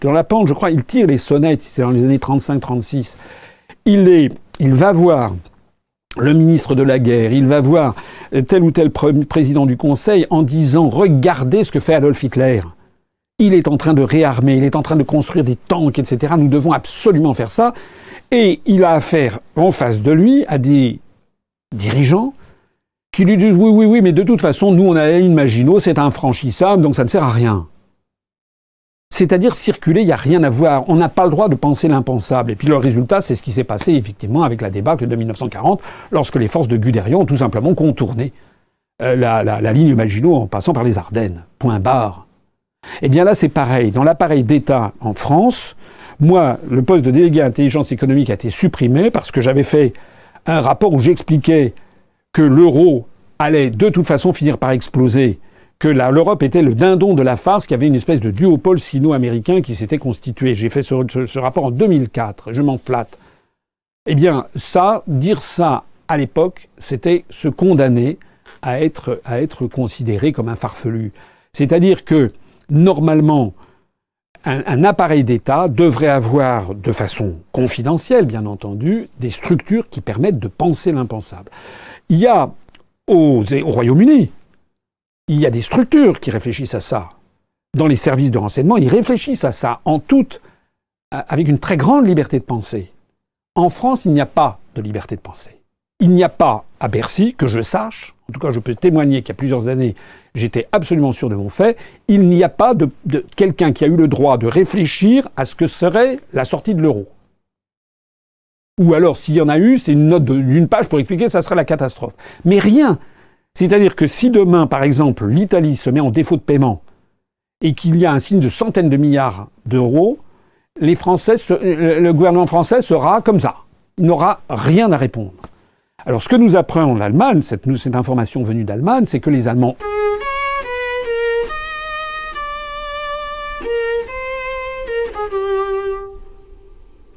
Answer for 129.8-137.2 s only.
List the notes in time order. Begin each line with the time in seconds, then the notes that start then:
129.80 G#4
130.20 C#5
130.64 B4
131.05 A#4
131.48 D#5
132.34 D5
133.64 A#4
134.07 C5
134.87 A#4
135.14 G#4
135.30 G4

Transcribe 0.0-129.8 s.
Dans la pente, je crois, il tire les sonnettes, c'est dans les années 35-36. Il, est, il va voir le ministre de la guerre, il va voir tel ou tel président du Conseil en disant regardez ce que fait Adolf Hitler. Il est en train de réarmer, il est en train de construire des tanks, etc. Nous devons absolument faire ça. Et il a affaire en face de lui à des dirigeants qui lui disent oui, oui, oui, mais de toute façon, nous, on a une Maginot, c'est infranchissable, donc ça ne sert à rien. C'est-à-dire circuler, il n'y a rien à voir. On n'a pas le droit de penser l'impensable. Et puis le résultat, c'est ce qui s'est passé effectivement avec la débâcle de 1940, lorsque les forces de Guderian ont tout simplement contourné euh, la, ligne Maginot en passant par les Ardennes. Point barre. Eh bien là, c'est pareil. Dans l'appareil d'État en France, moi, le poste de délégué à l'intelligence économique a été supprimé parce que j'avais fait un rapport où j'expliquais que l'euro allait de toute façon finir par exploser que l'Europe était le dindon de la farce, qu'il y avait une espèce de duopole sino-américain qui s'était constitué. J'ai fait ce, rapport en 2004, je m'en flatte. Eh bien, ça, dire ça à l'époque, c'était se condamner à être, à être considéré comme un farfelu. C'est-à-dire que, normalement, un, un appareil d'État devrait avoir, de façon confidentielle, bien entendu, des structures qui permettent de penser l'impensable. Il y a au Royaume-Uni, il y a des structures qui réfléchissent à ça. Dans les services de renseignement, ils réfléchissent à ça en toute, avec une très grande liberté de penser. En France, il n'y a pas de liberté de penser. Il n'y a pas à Bercy, que je sache, en tout cas je peux témoigner qu'il y a plusieurs années, j'étais absolument sûr de mon fait, il n'y a pas de, quelqu'un qui a eu le droit de réfléchir à ce que serait la sortie de l'euro. Ou alors, s'il y en a eu, c'est une note d'une page pour expliquer que ça serait la catastrophe. Mais rien. C'est-à-dire que si demain, par exemple, l'Italie se met en défaut de paiement et qu'il y a un signe de centaines de milliards d'euros, les Français, le gouvernement français sera comme ça. Il n'aura rien à répondre. Alors ce que nous apprend l'Allemagne, cette, cette information venue d'Allemagne, c'est que les Allemands,